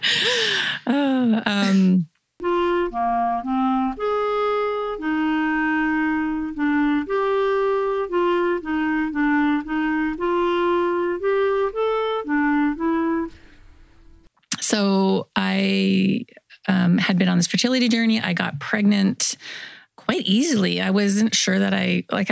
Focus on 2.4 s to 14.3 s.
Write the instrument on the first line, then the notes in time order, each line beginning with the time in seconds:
clarinet
2.40 F4
2.90 A#3
3.42 C4
3.97 G#4
4.98 D#4
6.54 D4
7.06 G4
8.09 F4
8.61 D#4
9.11 D4
9.64 D#4
10.18 F4
11.20 G4
11.72 A4
12.24 D4
12.75 E4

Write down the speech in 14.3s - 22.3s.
so I um, had been on this fertility journey. I got pregnant quite easily. I wasn't sure that I like.